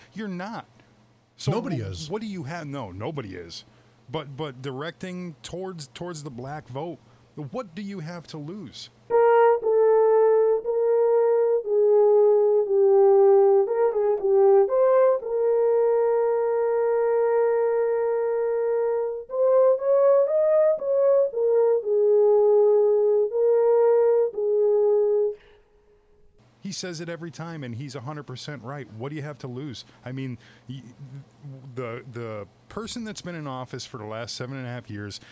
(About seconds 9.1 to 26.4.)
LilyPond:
\new Staff \with { instrumentName = "horn" } { \time 4/4 \tempo 4 = 118 ais'4 a'2 ais'4~ | ais'4 gis'2 g'4~ | g'4 ais'8 gis'8 g'4 c''4 | ais'1~ |
ais'1 | c''4 cis''4 dis''4 cis''4 | ais'4 gis'2. | ais'2 gis'2 | }